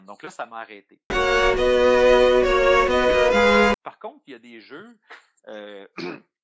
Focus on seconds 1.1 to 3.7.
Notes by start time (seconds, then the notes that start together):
1.10 A#3 F#4 C#5 F#5
1.57 B3 B4 D#5
2.43 A#3 C#5
2.86 B3 B4 D#5
3.12 A#3
3.31 G#3 G#4 F5